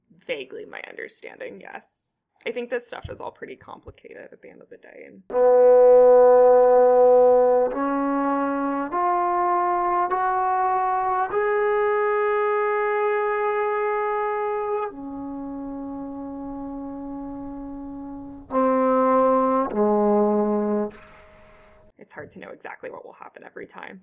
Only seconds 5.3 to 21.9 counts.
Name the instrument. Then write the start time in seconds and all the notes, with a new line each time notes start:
trombone
5.30 B3
7.71 C#4
8.91 F4
10.09 F#4
11.31 G#4
14.89 C#4
18.50 C4
19.70 G#3